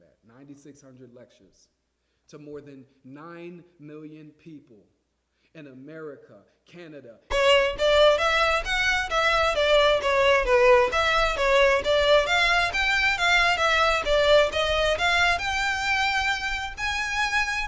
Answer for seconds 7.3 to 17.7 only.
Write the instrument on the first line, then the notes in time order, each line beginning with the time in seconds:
violin
7.31 C#5
7.78 D5
8.18 E5
8.64 F#5
9.10 E5
9.55 D5
10.01 C#5
10.45 B4
10.92 E5
11.36 C#5
11.84 D5
12.26 F5
12.73 G5
13.17 F5
13.57 E5
14.05 D5
14.52 D#5
14.98 F5
15.38 G5
16.77 G#5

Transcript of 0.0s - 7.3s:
that 9,600 lectures to more than 9 million people in America, Canada,